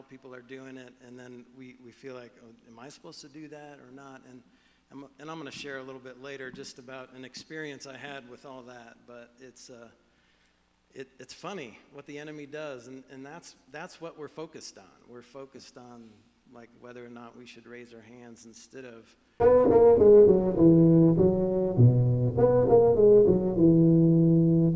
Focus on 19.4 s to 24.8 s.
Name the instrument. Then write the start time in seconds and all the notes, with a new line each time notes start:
tuba
19.40 B3
19.69 A#3
19.99 G#3
20.26 F#3
20.57 E3
21.17 F#3
21.77 B2
22.37 B3
22.68 A#3
22.95 G#3
23.26 F#3
23.56 E3